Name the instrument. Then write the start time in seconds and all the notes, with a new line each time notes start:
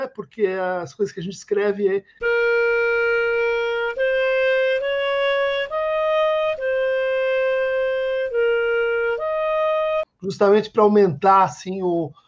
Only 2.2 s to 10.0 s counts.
clarinet
2.21 A#4
3.96 C5
4.80 C#5
5.69 D#5
6.57 C5
8.31 A#4
9.18 D#5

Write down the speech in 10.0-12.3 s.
justamente para aumentar assim o,